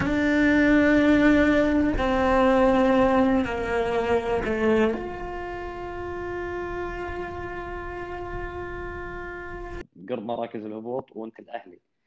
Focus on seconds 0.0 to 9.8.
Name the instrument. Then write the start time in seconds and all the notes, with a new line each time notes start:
cello
0.00 D4
1.98 C4
3.44 A#3
4.44 A3
4.93 F4